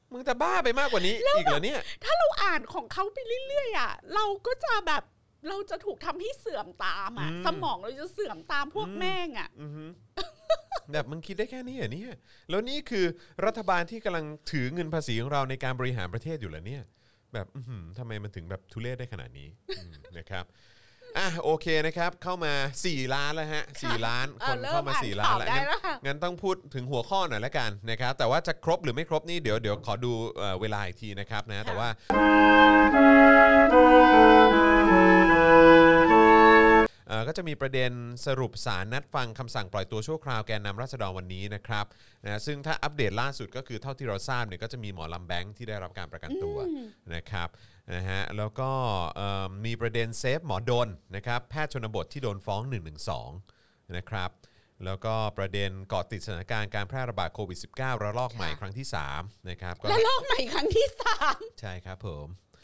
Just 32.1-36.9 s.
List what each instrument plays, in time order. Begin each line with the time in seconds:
32.10 bassoon G#3, clarinet D#4, oboe C5, flute G#5
32.91 clarinet C#4, bassoon C#4, oboe G#4, flute E5
33.67 bassoon B3, clarinet D#4, oboe B4, flute F#5
34.11 bassoon A3
34.47 bassoon G#3, clarinet E4, flute G#5
34.85 bassoon F#3, oboe A4
35.27 bassoon E3, oboe B4
36.03 bassoon A3, oboe C#5, flute A5